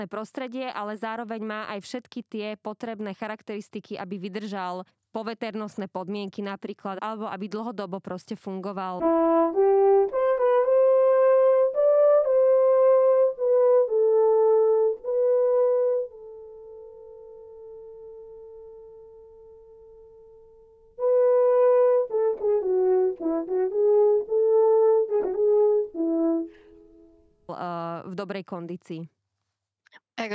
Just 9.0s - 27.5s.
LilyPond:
\new Staff \with { instrumentName = "horn" } { \time 4/4 \tempo 4 = 110 e'4 g'4 c''8 b'8 c''4~ | c''4 d''4 c''2 | b'4 a'2 b'4~ | b'4 a'2.~ |
a'1~ | a'2 b'2 | a'8 gis'8 fis'4 e'8 fis'8 gis'4 | a'4. gis'16 fis'16 gis'4 e'4 | }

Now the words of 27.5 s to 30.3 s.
uh, v dobrej kondícii. Ako